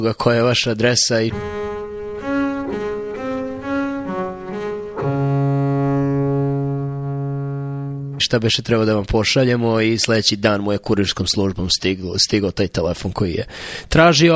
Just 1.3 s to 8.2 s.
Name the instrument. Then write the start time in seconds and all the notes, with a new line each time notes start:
double bass
1.30 G#3
2.21 C#4
2.71 G#3
3.16 C4
3.62 C#4
4.05 F#3
4.51 G#3
5.01 C#3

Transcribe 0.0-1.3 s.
ga koja je vaša adresa i